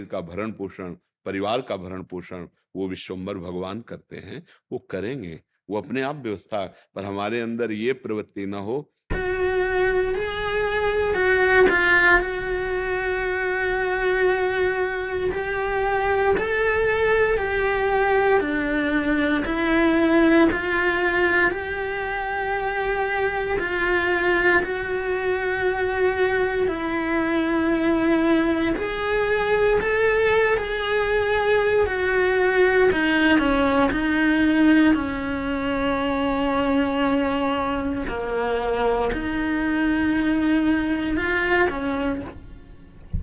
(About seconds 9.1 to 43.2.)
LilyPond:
\new Staff \with { instrumentName = "cello" } { \time 4/4 \tempo 4 = 58 fis'4 gis'4 fis'8 f'8 fis'4~ | fis'2 g'4 a'4 | g'4 d'4 e'4 f'4 | g'2 f'4 fis'4~ |
fis'4 e'2 gis'4 | a'8. gis'4~ gis'16 fis'4 dis'8 cis'8 | dis'4 cis'2. | ais4 dis'2 f'8 cis'8 | }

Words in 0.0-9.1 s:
का भरण पोषण, परिवार का भरण पोषण, वो विश्वम्बर भगवान करते हैं, वो करेंगे। वो अपने आप व्यवस्था, पर हमारे अंदर ये प्रवृत्ति ना हो